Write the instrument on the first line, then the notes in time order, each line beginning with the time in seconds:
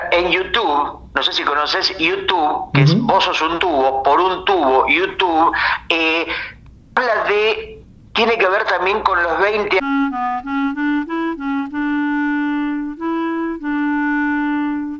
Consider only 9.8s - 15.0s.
clarinet
9.80 C#4
10.10 B3
10.43 C#4
10.74 D4
11.06 E4
11.36 C#4
11.70 D4
12.97 E4
13.59 D4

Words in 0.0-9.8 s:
en YouTube, no sé si conoces YouTube, que es vos sos un tubo, por un tubo, YouTube, eh, habla de tiene que ver también con los 20